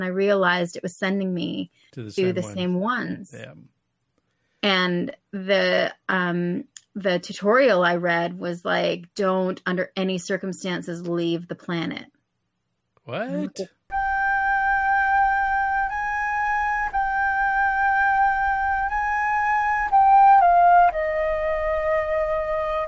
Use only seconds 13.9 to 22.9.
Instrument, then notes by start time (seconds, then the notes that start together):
flute
13.90 G5
15.89 G#5
16.92 G5
18.88 G#5
19.90 G5
20.40 F5
20.91 D#5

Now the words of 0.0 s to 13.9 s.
I realized it was sending me to the to same the one. same ones. Yeah. And the um the tutorial I read was like, don't under any circumstances leave the planet. What?